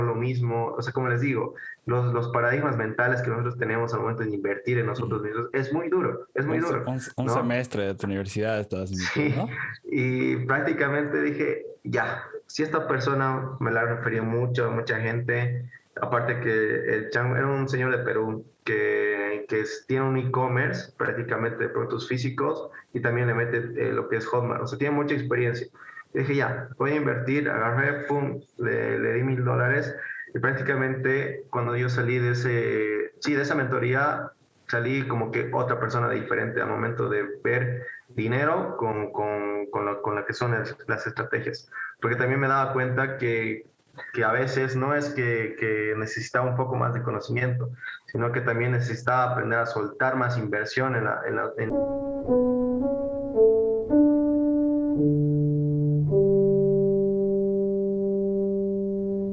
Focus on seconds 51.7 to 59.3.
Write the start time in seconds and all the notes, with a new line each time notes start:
51.70 C#4
52.27 B3
52.80 C#4
53.34 A3
53.89 D4
54.95 D3
56.10 G3